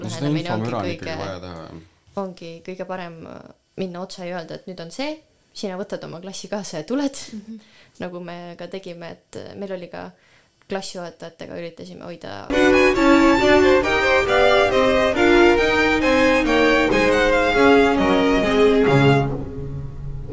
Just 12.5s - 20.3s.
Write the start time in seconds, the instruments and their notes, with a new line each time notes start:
12.50 double bass D4, viola F#4, violin B4 F#5
12.72 violin G#5
12.94 double bass C#4, viola E4, violin C#5 A5
13.37 double bass D4, viola F#4, violin D5
13.62 violin C5
13.81 double bass D#4, viola G4, violin A#4 G5
14.02 violin C5
14.26 double bass B3, violin D5 F5
14.70 double bass C4, violin C5 D#5
15.13 double bass D4, viola F4, violin A#4 F5
15.57 double bass D#4, viola D#4, violin G5
16.00 double bass C4, violin C5 G#5
16.44 double bass A#3, violin C#5 G5
16.90 double bass G#3, violin C5 G#5
17.11 violin F#5
17.31 violin F5
17.52 double bass C#4, viola C#4, violin G#4
17.96 double bass F#3, violin A#4 D#5
18.41 double bass G#3, viola C4, violin G#4
18.85 double bass C#3, viola G#3, violin F5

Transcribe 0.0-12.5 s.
lähenemine ongi kõige, ongi kõige parem minna otse ja öelda, et nüüd on see sina võtad oma klassi kaasa ja tuled. Mm, -hmm. nagu me ka tegime, et meil oli ka klassijuhatajatega üritasime hoida